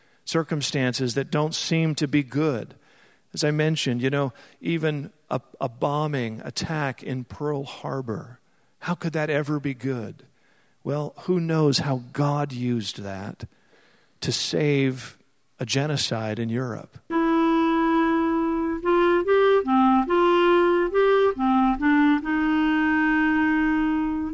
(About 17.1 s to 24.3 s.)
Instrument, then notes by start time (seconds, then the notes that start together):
clarinet
17.10 E4
18.82 F4
19.24 G4
19.63 C4
20.06 F4
20.91 G4
21.34 C4
21.78 D4
22.22 D#4